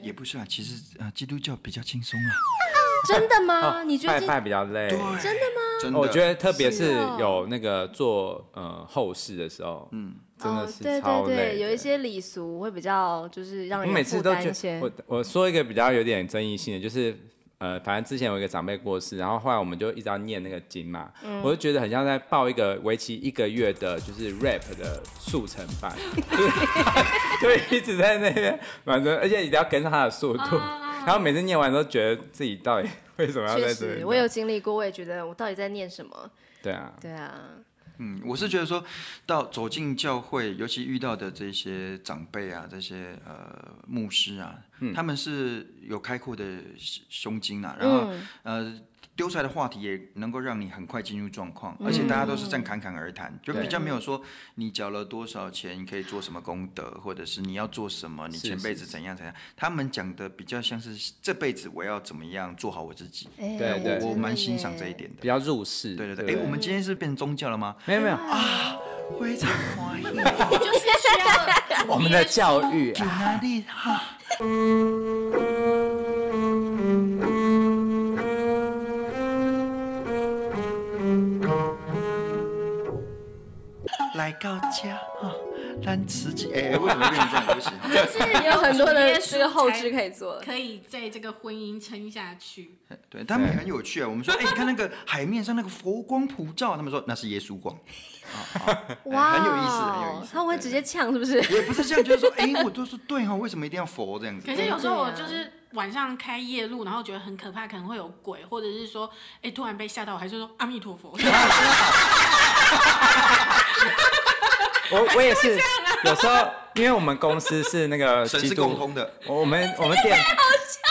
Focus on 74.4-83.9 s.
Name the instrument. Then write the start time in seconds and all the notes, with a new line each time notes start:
double bass
74.40 A3
75.37 A#3
76.30 A3
76.76 G3
77.24 A3
78.19 A#3
79.11 C4
80.05 A#3
80.53 G#3
80.97 G3
81.47 D#3
81.93 G#3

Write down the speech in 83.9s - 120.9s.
来到家啊，单词机哎，为什么变成这样？对不起， 就是有很多的这个后肢可以做，可以在这个婚姻撑下去。对，他们也很有趣啊。我们说，哎，你看那个海面上那个佛光普照，他们说那是耶稣光。哇，很有意思，很有意思。他们会直接呛，是不是？也不是这样，就是说，哎，我就是对哈，为什么一定要佛这样子？可是有时候我就是晚上开夜路，然后觉得很可怕，可能会有鬼，或者是说，哎，突然被吓到，我还是说阿弥陀佛。我我也是，有时候因为我们公司是那个神是沟通的，我们我们电，